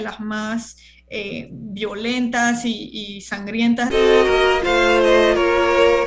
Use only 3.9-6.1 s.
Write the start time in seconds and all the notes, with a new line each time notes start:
3.90 C4 F#4 A4 D#5
4.25 A#3 A#4
4.60 A3 F4 C5 F5
5.04 D#5
5.34 A#3 A#4 C#5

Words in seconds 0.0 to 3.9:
las más eh, violentas y, sangrientas